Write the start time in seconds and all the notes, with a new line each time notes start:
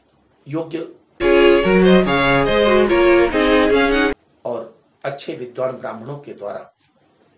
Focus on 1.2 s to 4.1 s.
1.20 C#4 F4 G#4 C#5
1.62 F#3 F#4 A#4
1.82 C5 D#5
2.05 C#3 G#4 C#5 F5
2.44 G#3 C5 D#5
2.66 F#4
2.87 A#3 F4 A#4 C#5
3.29 C4 D#4 G#4 D#5
3.70 C#4 F5
3.90 D#4 F#5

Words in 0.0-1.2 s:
योग्य